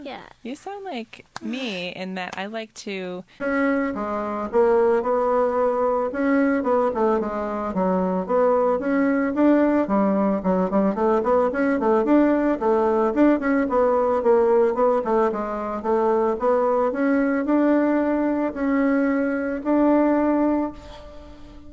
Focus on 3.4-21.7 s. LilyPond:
\new Staff \with { instrumentName = "bassoon" } { \time 4/4 \tempo 4 = 111 cis'4 gis4 ais4 b4~ | b4 cis'4 b8 a8 gis4 | fis4 b4 cis'4 d'4 | g4 fis8 g8 a8 b8 cis'8 a8 |
d'4 a4 d'8 cis'8 b4 | ais4 b8 a8 gis4 a4 | b4 cis'4 d'2 | cis'2 d'2 | }